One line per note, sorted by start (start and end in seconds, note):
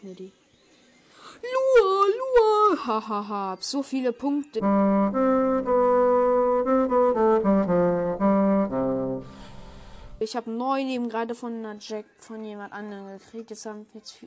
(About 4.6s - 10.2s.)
4.60 5.11 G3
5.12 5.63 C4
5.64 6.64 B3
6.64 6.88 C4
6.88 7.13 B3
7.13 7.39 A3
7.43 7.66 G3
7.66 8.17 F3
8.19 8.68 G3
8.68 9.19 C3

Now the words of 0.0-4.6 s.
mir die Lua, Lua. Hahaha. Ha. So viele Punkte.